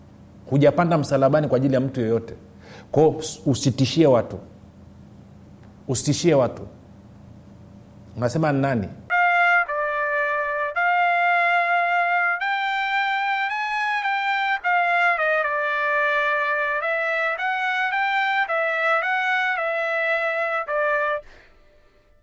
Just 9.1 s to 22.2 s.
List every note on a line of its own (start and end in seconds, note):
9.10 9.65 F5
9.67 10.75 D5
10.75 12.40 F5
12.40 13.49 G5
13.49 14.03 G#5
14.03 14.58 G5
14.63 15.18 F5
15.18 15.43 D#5
15.43 16.81 D5
16.81 17.36 E5
17.38 17.91 F#5
17.91 18.47 G5
18.48 19.02 E5
19.02 19.56 F#5
19.56 20.66 E5
20.67 21.22 D5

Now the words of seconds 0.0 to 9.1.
Hujapanda msalabani kwa ajili ya mtu yoyote. Kwao usitishie watu. Usitishie watu. Unasema ni nani?